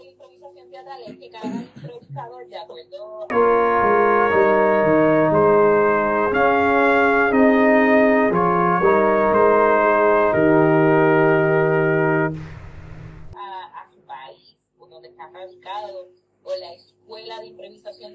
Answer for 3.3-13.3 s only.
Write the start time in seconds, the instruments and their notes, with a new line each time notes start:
3.30 tuba A#3, trombone F4, horn A#4, trumpet C#5
3.82 tuba G#3
4.30 tuba G3, trombone D#4
4.82 tuba D#3
5.30 tuba G#3, horn G#4, trumpet C5
6.30 trombone C#4, tuba C#4, trumpet F5
7.30 tuba C4, trombone D#4, trumpet D#5
8.30 tuba F3, trombone F4, trumpet C#5
8.79 tuba G3, trombone D#4, horn A#4
9.31 tuba G#3, trumpet C5
9.82 horn G#4
10.31 tuba D#3, horn G4, trumpet A#4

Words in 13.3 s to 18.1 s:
a, a su país, o donde está radicado, o la escuela de improvisación